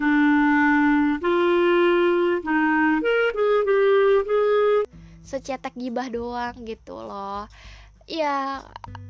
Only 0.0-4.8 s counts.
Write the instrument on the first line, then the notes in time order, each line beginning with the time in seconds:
clarinet
0.00 D4
1.21 F4
2.42 D#4
3.01 A#4
3.34 G#4
3.64 G4
4.25 G#4